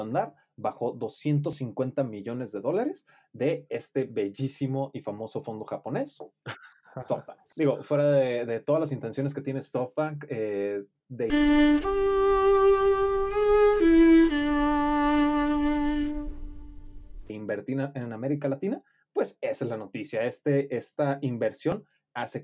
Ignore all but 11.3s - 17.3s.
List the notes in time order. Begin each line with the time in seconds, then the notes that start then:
11.30 D4
11.83 G4
13.31 G#4
13.80 E4
14.29 D4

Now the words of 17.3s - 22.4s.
invertir en América Latina, pues esa es la noticia. Este, esta inversión hace